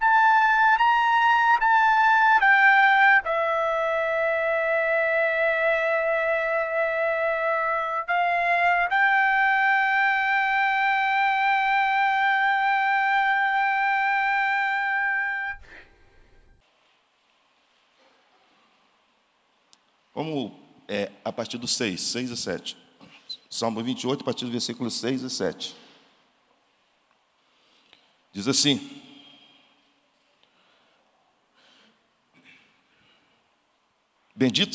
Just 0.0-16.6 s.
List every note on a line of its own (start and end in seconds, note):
0.00 0.78 A5
0.78 1.59 A#5
1.60 2.40 A5
2.40 3.21 G5
3.24 8.07 E5
8.07 8.89 F5
8.90 15.59 G5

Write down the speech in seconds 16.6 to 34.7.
Vamos é a partir do 6, 6 e 7. Salmo 28, a partir do versículo 6 e 7. Diz assim: Bendito